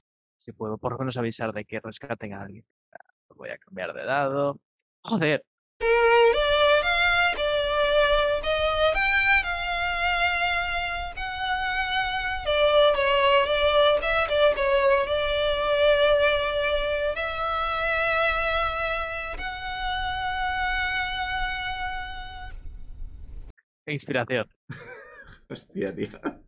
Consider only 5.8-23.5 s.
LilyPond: \new Staff \with { instrumentName = "violin" } { \time 4/4 \tempo 4 = 115 ais'4 d''4 f''4 d''4~ | d''4 dis''4 g''4 f''4~ | f''2~ f''16 fis''4.~ fis''16~ | fis''8. d''4 cis''4 d''4 e''16~ |
e''16 d''8 cis''4 d''2~ d''16~ | d''4.~ d''16 e''2~ e''16~ | e''2 fis''2~ | fis''1 | }